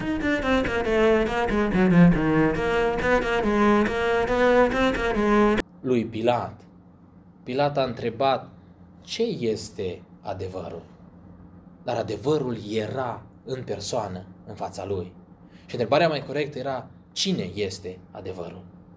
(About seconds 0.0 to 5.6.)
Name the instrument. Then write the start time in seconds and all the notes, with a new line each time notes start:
cello
0.00 D#4
0.21 D4
0.43 C4
0.66 A#3
0.85 A3
1.26 A#3
1.50 G#3
1.74 F#3
1.90 F3
2.14 D#3
2.55 A#3
3.01 B3
3.22 A#3
3.43 G#3
3.87 A#3
4.28 B3
4.72 C4
4.95 A#3
5.14 G#3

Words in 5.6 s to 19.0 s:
lui Pilat, Pilat a întrebat ce este adevărul. Dar adevărul era în persoană în fața lui. Și întrebarea mai corectă era cine este adevărul.